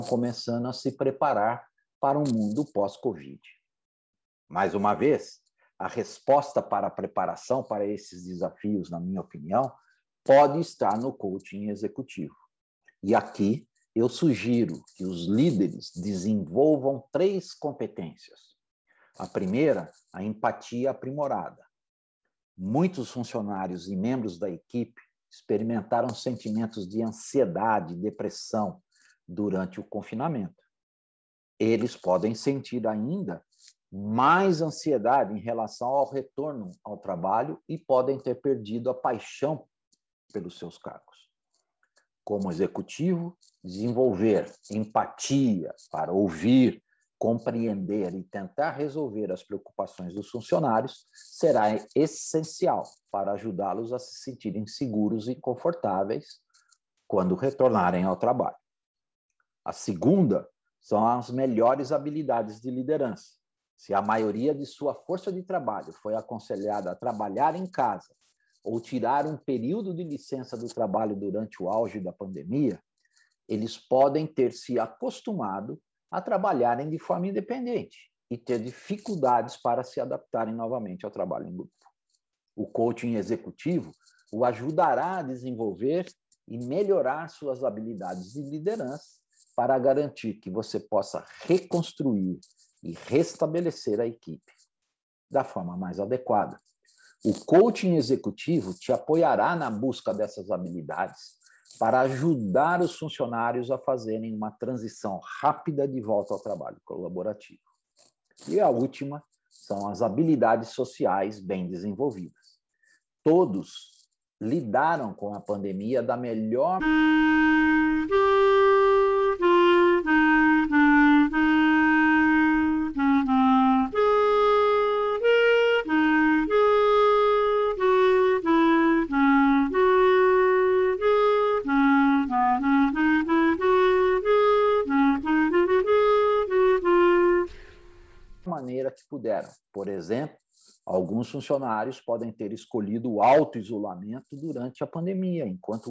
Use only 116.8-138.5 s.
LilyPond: \new Staff \with { instrumentName = "clarinet" } { \time 4/4 \tempo 4 = 93 dis'2 g'2 | f'4 dis'4 d'4 dis'4~ | dis'4. cis'8 c'4 gis'4~ | gis'4 ais'4 dis'4 gis'4~ |
gis'4 fis'4 e'4 cis'4 | fis'2 gis'4 cis'4 | b8 cis'8 dis'8 e'8 fis'4 gis'4 | cis'8 dis'8 f'16 fis'16 gis'4 fis'8 f'4 | }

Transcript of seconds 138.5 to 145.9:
maneira que puderam. Por exemplo, alguns funcionários podem ter escolhido o auto-isolamento durante a pandemia, enquanto